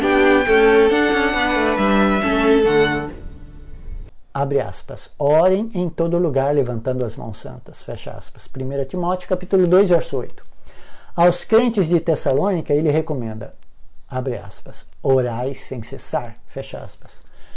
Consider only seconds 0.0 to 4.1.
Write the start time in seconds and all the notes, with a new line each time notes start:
0.00 B3 D4 G4 G5
0.46 A3 C#4 A4
0.90 D4 F#5
1.13 C#4
1.33 B3 B4
1.55 A3
1.76 G3 E5
2.21 A3 C#4 A4
2.63 D3 A3 F#5